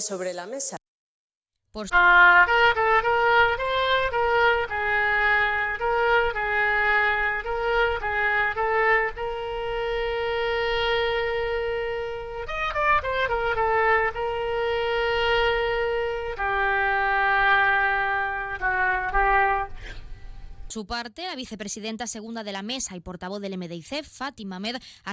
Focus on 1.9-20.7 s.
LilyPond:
\new Staff \with { instrumentName = "oboe" } { \time 4/4 \tempo 4 = 108 f'4 ais'8 a'8 ais'4 c''4 | ais'4 gis'2 ais'4 | gis'2 ais'4 gis'4 | a'4 ais'2.~ |
ais'2. dis''8 d''8 | c''8 ais'8 a'4 ais'2~ | ais'2 g'2~ | g'2 fis'4 g'4 | }